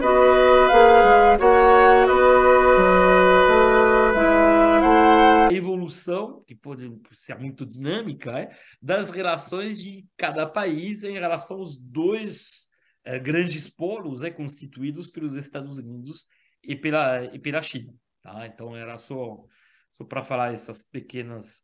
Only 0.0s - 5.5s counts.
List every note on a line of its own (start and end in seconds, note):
0.00 0.69 B3
0.00 0.71 F#4
0.00 1.38 B4
0.00 0.68 D#5
0.68 1.03 A#3
0.68 1.38 G#4
0.68 1.37 F5
1.03 1.37 G#3
1.38 2.08 A#3
1.38 4.14 F#4
1.38 2.07 C#5
1.38 2.06 F#5
2.06 2.76 B3
2.06 4.81 B4
2.06 4.13 D#5
2.76 3.45 F#3
3.47 4.14 A3
4.13 4.83 G#3
4.13 5.50 E4
4.13 4.80 E5
4.80 5.50 A3
4.80 5.50 C5
4.80 5.49 F#5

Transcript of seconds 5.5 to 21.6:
evolução, que pode ser muito dinâmica, é, das relações de cada país em relação aos dois grandes polos é, constituídos pelos Estados Unidos e pela, e pela China. Tá? Então, era só, só para falar essas pequenas